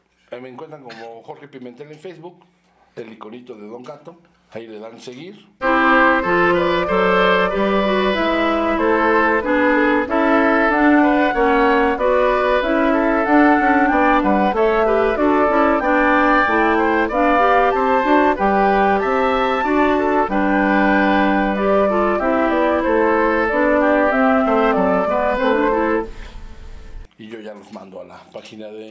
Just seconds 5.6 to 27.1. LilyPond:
<<
  \new Staff \with { instrumentName = "flute" } { \time 4/4 \tempo 4 = 94 c''4. d''2~ d''8 | e''4 c''4 b'8 a'8 e''4 | fis''2 d''4 e''4 | fis''4 g''8 fis''8 e''4 d''4 |
g''2 f''4 a''4 | g''4 a''2 g''4~ | g''4 d''4 e''8 d''8 c''4 | d''4 e''4 d''4 c''4 | }
  \new Staff \with { instrumentName = "oboe" } { \time 4/4 g'4 a'8 b'8 c''4 b'4~ | b'4 a'4 gis'4 a'4~ | a'8 b'8 cis''4 b'4. a'8~ | a'4 d''8 b'8 cis''8 b'8 a'4 |
d''4. c''8 d''4 c''4 | b'4 e''4 d''8 a'8 b'4~ | b'4. a'8 g'4 a'4~ | a'8 g'4 c''8 a'8 b'4 a'8 | }
  \new Staff \with { instrumentName = "clarinet" } { \time 4/4 e'4 f'4 a'4 g'8 fis'8 | e'2 d'4 e'4 | d'4 cis'4 fis'4 e'4 | d'2 a'8 g'8 fis'8 e'8 |
d'4 e'4 d'8 g'4 fis'8 | g'2 fis'4 d'4~ | d'4 g'8 f'8 e'2 | d'4 c'4. b8 c'16 d'16 e'8 | }
  \new Staff \with { instrumentName = "bassoon" } { \time 4/4 c'4 f4 fis4 g4 | gis4 a4 b4 cis'4 | d'4 ais4 b4 cis'4 | d'8 cis'8 b8 g8 a4 d'8 cis'8 |
b4 a4 b4 c'8 d'8 | g4 c'4 d'4 g4~ | g2 c'8 b8 a4 | b4 c'8 a8 fis8 gis8 a4 | }
>>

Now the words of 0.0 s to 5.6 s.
eh, me encuentran como Jorge Pimentel en Facebook, el iconito de Don Gato. Ahí le dan seguir